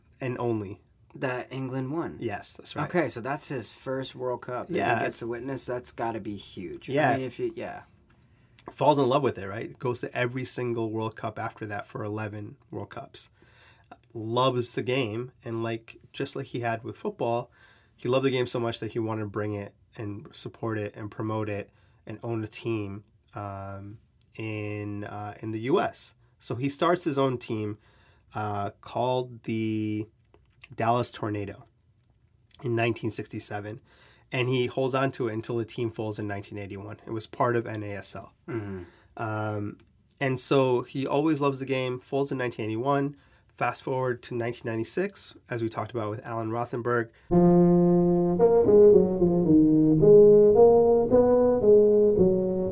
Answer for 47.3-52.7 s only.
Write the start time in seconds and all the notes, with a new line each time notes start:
47.30 F3
48.38 A#3
48.66 G#3
48.92 F#3
49.20 F3
49.44 D#3
50.01 G#3
50.55 A#3
51.11 B3
51.61 G#3
52.17 F#3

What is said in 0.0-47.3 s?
and only. That England won. Yes, that's right. Okay, so that's his first World Cup. That Yeah, he gets to witness. That's got to be huge. Yeah. I mean, if you yeah, falls in love with it, right? Goes to every single World Cup after that for 11 World Cups. Loves the game. And like, just like he had with football, he loved the game so much that he wanted to bring it and support it and promote it and own a team um, in, uh, in the U.S. So he starts his own team uh, called the Dallas Tornado in 1967. And he holds on to it until the team folds in 1981. It was part of NASL. Um, and so he always loves the game, folds in 1981. Fast forward to 1996, as we talked about with Alan Rothenberg,